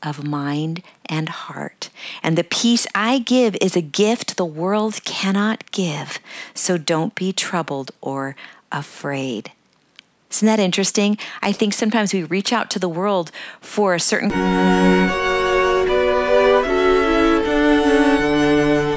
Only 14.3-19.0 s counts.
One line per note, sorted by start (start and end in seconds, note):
14.30 15.09 F#3
14.30 15.09 C#4
14.30 15.07 A#4
14.30 15.86 F#5
15.07 15.86 A#3
15.07 16.25 F#4
15.07 15.85 C#5
15.87 16.64 B3
15.87 16.65 B4
15.87 16.62 D5
16.25 16.64 G4
16.62 17.42 C#4
16.62 17.04 F#4
16.62 18.97 A4
16.62 17.40 E5
17.05 17.44 E4
17.44 17.82 D4
17.44 18.19 D4
17.44 18.97 F#5
17.82 18.20 C#4
18.19 18.97 D3
18.19 18.97 D4